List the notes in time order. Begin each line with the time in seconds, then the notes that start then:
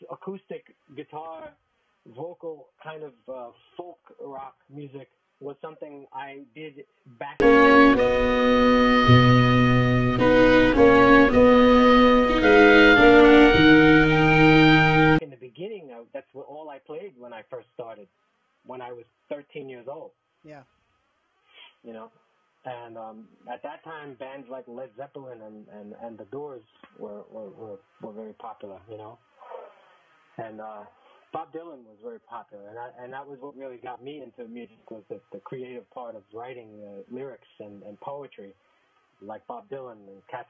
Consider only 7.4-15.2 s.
7.40 A#3 C#4 F#4 C#5
7.94 B3 D#5
9.07 B2
10.18 B3 D#4 B4
10.73 A#3 C#4 C#5
11.28 B3 D#5
12.29 D#4
12.41 G#3 B4 F5
12.96 A#3 D4 A#4
13.22 F#5
13.52 D#3 D#4
14.09 G5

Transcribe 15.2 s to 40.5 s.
in the beginning. Of, that's what all I played when I first started, when I was 13 years old. yeah, You know, and um, at that time, bands like Led Zeppelin and, and, and The Doors were, were, were, were very popular. You know, and uh, Bob Dylan was very popular, and I, and that was what really got me into music was the, the creative part of writing uh, lyrics and, and poetry, like Bob Dylan and Cat